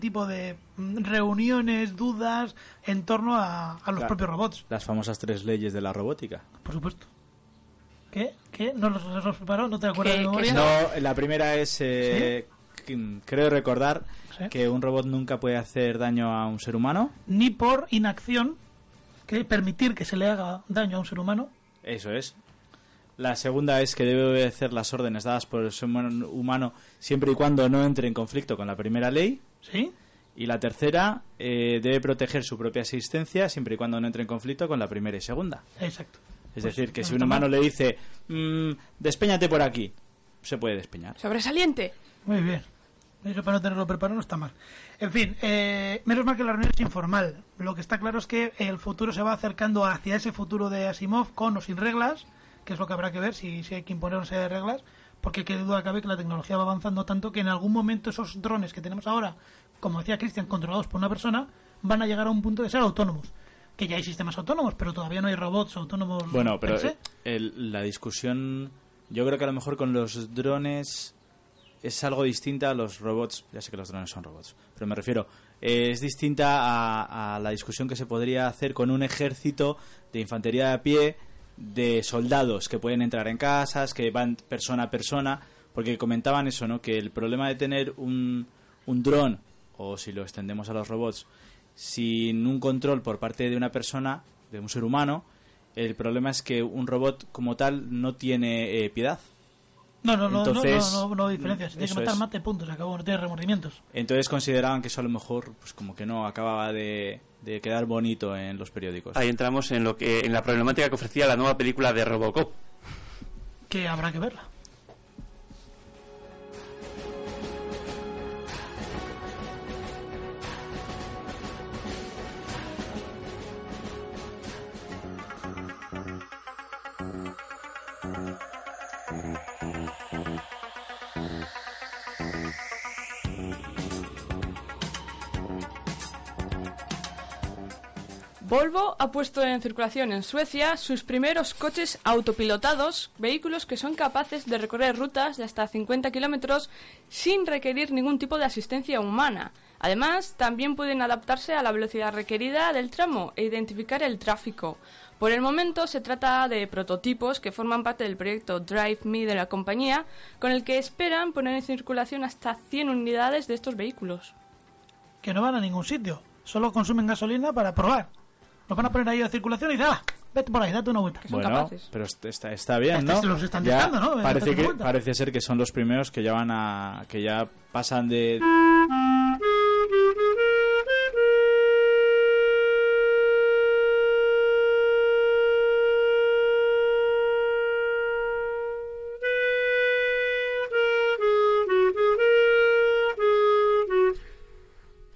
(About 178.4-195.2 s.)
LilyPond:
\new Staff \with { instrumentName = "clarinet" } { \time 4/4 \tempo 4 = 122 e'4 c'4 gis'4 g'8 gis'8 | ais'4 c''8 ais'2~ ais'8~ | ais'1~ | ais'1~ |
ais'1~ | ais'2 b'2~ | b'4 ais'4 gis'4 fis'8 gis'8 | ais'2 gis'4. fis'8 | }